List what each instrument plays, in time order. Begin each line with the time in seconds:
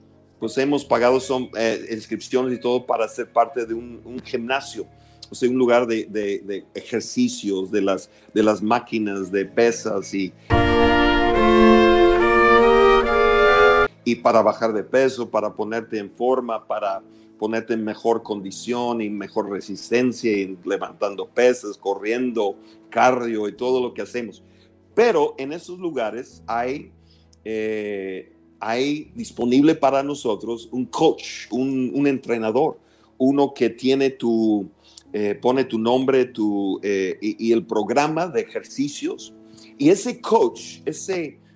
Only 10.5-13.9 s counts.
10.50 double bass A#3, viola D4, flute F4, oboe A#4
11.34 double bass A3, viola F4, oboe C5
12.18 double bass A#3, flute A#4, oboe D5
12.60 viola G4, oboe D#5
13.02 viola G#4, flute D5, oboe F5
13.45 double bass B3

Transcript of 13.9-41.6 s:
y para bajar de peso, para ponerte en forma, para ponerte en mejor condición y mejor resistencia y levantando pesas, corriendo, cardio y todo lo que hacemos. Pero en esos lugares hay, eh, hay disponible para nosotros un coach, un, entrenador, uno que tiene tu, eh, pone tu nombre tu, eh, y, el programa de ejercicios. Y ese coach, ese,